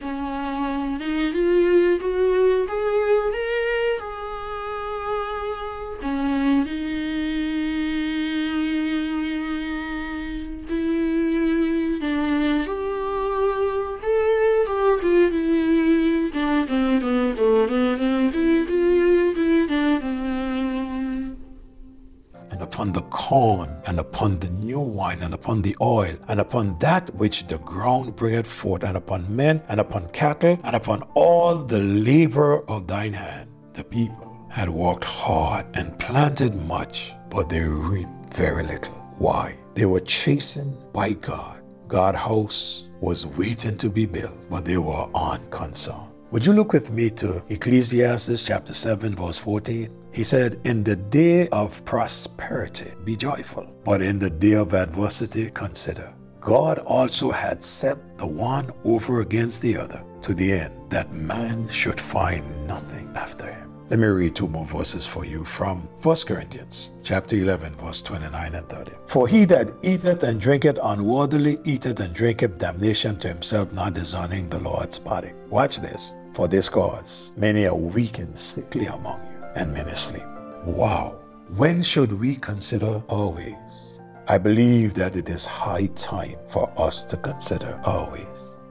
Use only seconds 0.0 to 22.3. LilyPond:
\new Staff \with { instrumentName = "viola" } { \time 4/4 \tempo 4 = 90 cis'4. dis'8 f'4 fis'4 | gis'4 ais'4 gis'2~ | gis'4 cis'4 dis'2~ | dis'1 |
e'2 d'4 g'4~ | g'4 a'4 g'8 f'8 e'4~ | e'8 d'8 c'8 b8 a8 b8 c'8 e'8 | f'4 e'8 d'8 c'2 | }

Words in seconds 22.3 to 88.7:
and upon the corn, and upon the new wine, and upon the oil, and upon that which the ground bringeth forth, and upon men, and upon cattle, and upon all the labor of thine hand. The people had worked hard and planted much, but they reaped very little. Why? They were chastened by God. God's house was waiting to be built, but they were unconcerned. Would you look with me to Ecclesiastes chapter 7, verse 14? He said, In the day of prosperity, be joyful, but in the day of adversity, consider. God also had set the one over against the other to the end that man should find nothing after him. Let me read two more verses for you from 1 Corinthians chapter 11 verse 29 and 30. For he that eateth and drinketh unworthily eateth and drinketh damnation to himself, not discerning the Lord's body. Watch this. For this cause many are weak and sickly among you, and many sleep. Wow. When should we consider our ways? I believe that it is high time for us to consider our ways.